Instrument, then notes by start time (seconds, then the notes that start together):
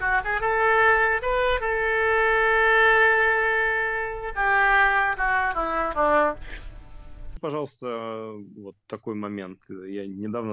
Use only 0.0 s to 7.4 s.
oboe
0.00 F#4
0.24 G#4
0.40 A4
1.22 B4
1.60 A4
4.35 G4
5.17 F#4
5.54 E4
5.94 D4